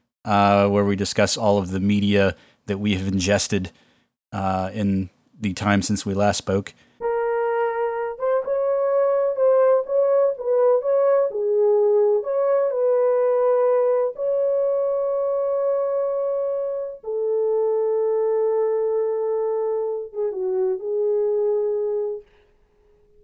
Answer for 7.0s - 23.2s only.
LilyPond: \new Staff \with { instrumentName = "horn" } { \time 4/4 \tempo 4 = 126 ais'2~ ais'8 c''8 cis''4~ | cis''4 c''4 cis''4 b'4 | cis''4 gis'2 cis''4 | b'2. cis''4~ |
cis''1~ | cis''4 a'2.~ | a'2.~ a'8 gis'8 | fis'4 gis'2. | }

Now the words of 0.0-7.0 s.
uh, where we discuss all of the media that we have ingested uh, in the time since we last spoke.